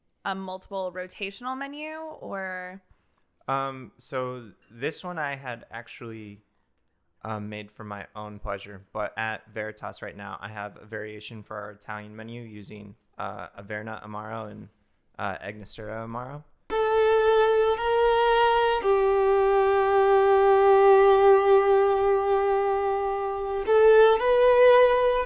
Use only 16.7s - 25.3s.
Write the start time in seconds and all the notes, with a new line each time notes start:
16.70 A4
17.77 A#4
18.82 G4
23.66 A4
24.19 B4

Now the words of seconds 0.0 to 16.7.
a multiple rotational menu or Um, so this one I had actually um, made for my own pleasure, but at Veritas right now I have a variation for our Italian menu using uh, Averna Amaro and uh, Amaro